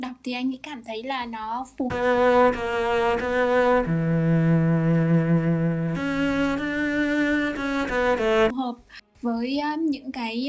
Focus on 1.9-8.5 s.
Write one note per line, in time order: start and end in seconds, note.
1.90 2.53 B3
2.54 3.18 A#3
3.19 3.84 B3
3.85 5.95 E3
5.95 6.58 C#4
6.58 7.55 D4
7.56 7.88 C#4
7.88 8.18 B3
8.18 8.50 A3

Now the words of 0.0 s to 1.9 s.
đọc thì anh ấy cảm thấy là nó phù